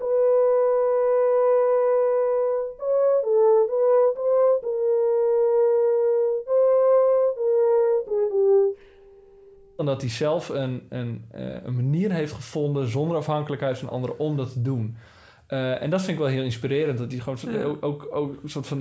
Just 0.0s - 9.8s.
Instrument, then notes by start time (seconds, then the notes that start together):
horn
0.00 B4
2.78 C#5
3.23 A4
3.68 B4
4.15 C5
4.62 A#4
6.46 C5
7.36 A#4
8.07 G#4
8.30 G4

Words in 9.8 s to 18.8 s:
en dat hij zelf een, een, eh, een manier heeft gevonden... zonder afhankelijkheid van anderen om dat te doen. Uh, en dat vind ik wel heel inspirerend. Dat hij gewoon Ja. ook, ook, soort van...